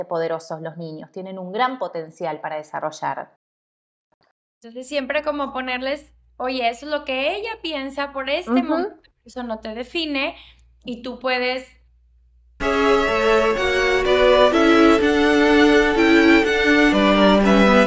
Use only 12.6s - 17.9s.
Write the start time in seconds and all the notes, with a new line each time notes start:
12.60 C#4 G#4 C#5 E5
13.07 A3 A4
13.56 A#3 F#4 F#5
14.04 B3 B4 D5
14.51 C#4 E4 A4 E5
14.99 D4 F#5
15.95 C#4 E4 G5
16.44 D4 F#5
16.91 G3 B4 D5
17.14 A#4
17.42 C#4 B4 E5
17.65 B3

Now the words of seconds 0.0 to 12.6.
poderosos los niños, tienen un gran potencial para desarrollar. Entonces siempre como ponerles, oye, eso es lo que ella piensa por este momento, eso no te define y tú puedes